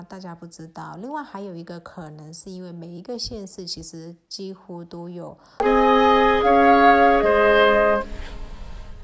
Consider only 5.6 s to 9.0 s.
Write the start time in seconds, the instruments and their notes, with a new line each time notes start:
5.60 bassoon C4, clarinet G#4, oboe D#5, flute G#5
6.42 bassoon C#4, oboe C#5, flute F5
7.19 bassoon G#3, oboe C5, flute D#5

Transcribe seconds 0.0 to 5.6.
大家不知道。另外还有一个可能，是因为每一个县市其实几乎都有